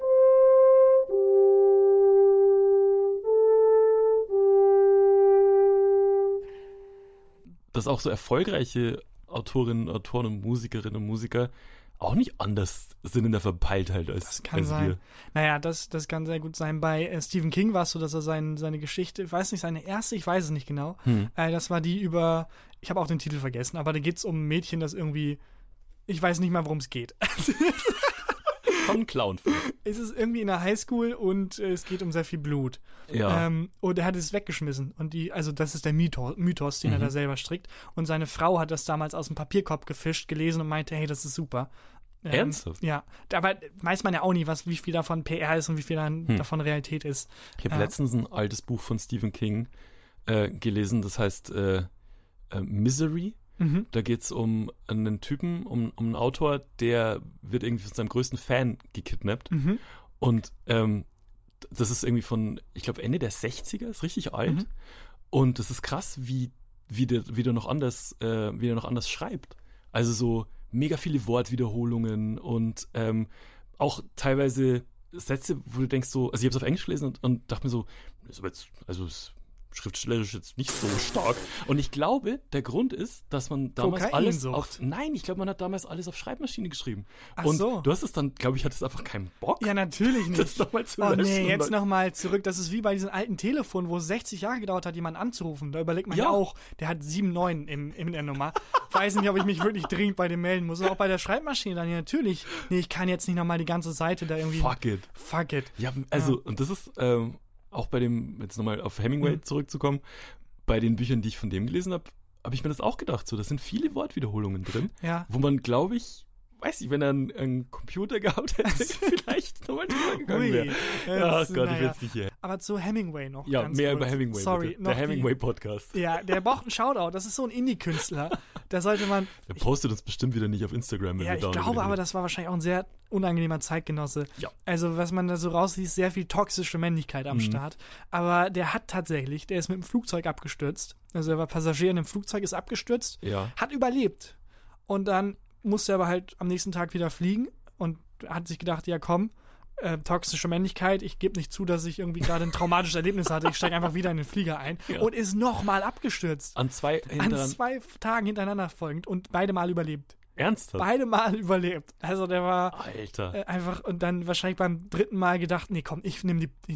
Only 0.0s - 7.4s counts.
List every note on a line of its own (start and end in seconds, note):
0.00 1.07 C5
1.09 3.23 G4
3.23 4.29 A4
4.29 6.43 G4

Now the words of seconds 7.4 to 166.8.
dass auch so erfolgreiche Autorinnen, Autoren und Musikerinnen und Musiker auch nicht anders sind in der Verpeiltheit als, Das kann als sein. wir. Naja, das, das kann sehr gut sein. Bei äh, Stephen King war es so, dass er sein, seine Geschichte, ich weiß nicht, seine erste, ich weiß es nicht genau, Hm. äh, das war die über, ich habe auch den Titel vergessen, aber da geht's um ein Mädchen, das irgendwie, ich weiß nicht mal, worum es geht. Von Clown. es ist irgendwie in der Highschool und äh, es geht um sehr viel Blut. Ja. Ähm, und er hat es weggeschmissen. Und die, also das ist der Mythos, Mythos den er Mhm. da selber strickt. Und seine Frau hat das damals aus dem Papierkorb gefischt, gelesen und meinte, hey, das ist super. Ähm, Ernsthaft? Ja. Aber weiß man ja auch nie, was, wie viel davon PR ist und wie viel dann Hm. davon Realität ist. Ich habe Ja. letztens ein altes Buch von Stephen King äh, gelesen, das heißt äh, äh, Misery. Mhm. Da geht's um einen Typen, um, um einen Autor, der wird irgendwie von seinem größten Fan gekidnappt. Mhm. Und ähm, das ist irgendwie von, ich glaube, Ende der 60er, ist richtig alt. Mhm. Und das ist krass, wie, wie, der, wie der noch anders, äh, wie der noch anders schreibt. Also so mega viele Wortwiederholungen und ähm, auch teilweise Sätze, wo du denkst so, also ich habe es auf Englisch gelesen und, und dachte mir so, ist aber jetzt, also es schriftstellerisch jetzt nicht so stark. Und ich glaube, der Grund ist, dass man damals alles auf, nein, ich glaube, man hat damals alles auf Schreibmaschine geschrieben. Ach und so. du hast es dann, glaube ich, hattest einfach keinen Bock. Ja, natürlich nicht. Das nochmal zu Oh nee, jetzt nochmal zurück. Das ist wie bei diesen alten Telefonen, wo es 60 Jahre gedauert hat, jemanden anzurufen. Da überlegt man ja, Ja. auch, der hat 7,9 im, in der Nummer. Weiß nicht, ob ich mich wirklich dringend bei dem melden muss. Und auch bei der Schreibmaschine dann ja, natürlich. Nee, ich kann jetzt nicht nochmal die ganze Seite da irgendwie. Fuck it. Fuck it. Ja, also, und das ist ähm, auch bei dem, jetzt nochmal auf Hemingway Mhm. zurückzukommen, bei den Büchern, die ich von dem gelesen habe, habe ich mir das auch gedacht. So, da sind viele Wortwiederholungen drin, Ja. wo man, glaube ich, weiß ich, wenn er einen, einen Computer gehabt hätte, vielleicht nochmal drüber gegangen wäre. Ach Gott, ich will jetzt nicht hier. Aber zu Hemingway noch. Ja, mehr kurz. über Hemingway. Sorry, Der Hemingway-Podcast. Ja, der braucht einen Shoutout. Das ist so ein Indie-Künstler. Da sollte man. Der postet uns bestimmt wieder nicht auf Instagram. Wenn Ja, wir ich glaube aber, das war wahrscheinlich auch ein sehr unangenehmer Zeitgenosse. Ja. Also, was man da so rausliest, sehr viel toxische Männlichkeit am Mhm. Start. Aber der hat tatsächlich, der ist mit dem Flugzeug abgestürzt. Also, er war Passagier in einem Flugzeug, ist abgestürzt, Ja. hat überlebt. Und dann musste er aber halt am nächsten Tag wieder fliegen. Und hat sich gedacht, ja komm, äh, toxische Männlichkeit, ich gebe nicht zu, dass ich irgendwie gerade ein traumatisches Erlebnis hatte, ich steige einfach wieder in den Flieger ein Ja. und ist nochmal abgestürzt. An zwei An zwei Tagen hintereinander folgend und beide Mal überlebt. Ernsthaft? Beide Mal überlebt. Also der war Alter. äh, einfach und dann wahrscheinlich beim dritten Mal gedacht, nee, komm, ich nehme die, ich